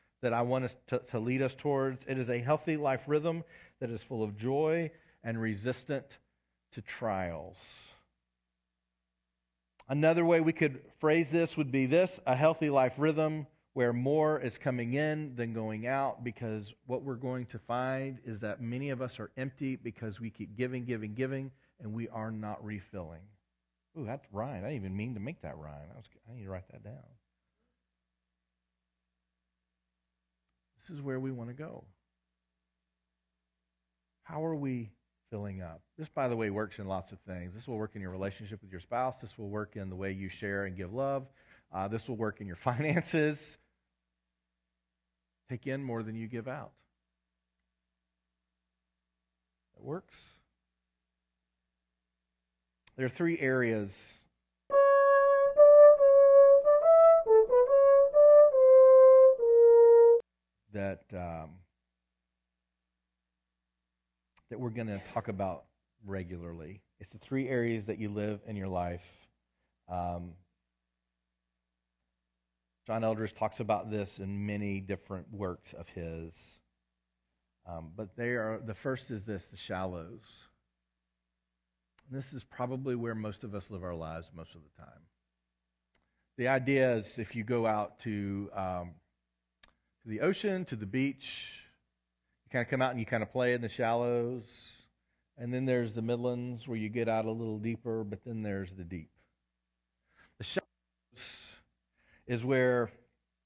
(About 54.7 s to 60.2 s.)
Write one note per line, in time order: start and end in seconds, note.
54.70 55.55 C#5
55.56 55.97 D5
55.97 56.61 C#5
56.63 56.81 D5
56.81 57.24 E5
57.26 57.47 A4
57.49 57.67 B4
57.67 58.09 C#5
58.13 58.51 D5
58.51 59.36 C5
59.38 60.20 A#4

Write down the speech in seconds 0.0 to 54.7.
that I want us to, to lead us towards? It is a healthy life rhythm that is full of joy and resistant to trials. Another way we could phrase this would be this a healthy life rhythm where more is coming in than going out because what we're going to find is that many of us are empty because we keep giving, giving, giving, and we are not refilling. Ooh, that's rhyme. I didn't even mean to make that rhyme. I, was, I need to write that down. This is where we want to go. How are we filling up? This, by the way, works in lots of things. This will work in your relationship with your spouse. This will work in the way you share and give love. Uh, this will work in your finances. Take in more than you give out. It works. There are three areas